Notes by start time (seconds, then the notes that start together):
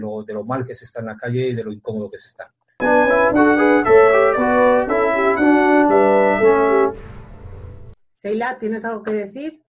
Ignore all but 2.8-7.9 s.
2.80 B3 D4 B4 G#5
3.04 C#4 E4
3.31 D4 F#4 A4 F#5
3.57 G#4 B4
3.84 A3 A4 C#5 E5
4.12 G4
4.33 B3 B4 D5
4.39 F#4
4.86 C#4 E4 A4 E5
5.14 G4
5.36 D4 F#4 F#5
5.88 G3 B4 E5
6.37 A3 C#4 A4
6.68 G4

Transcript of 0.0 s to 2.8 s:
lo, de lo mal que se está en la calle y de lo incómodo que se está.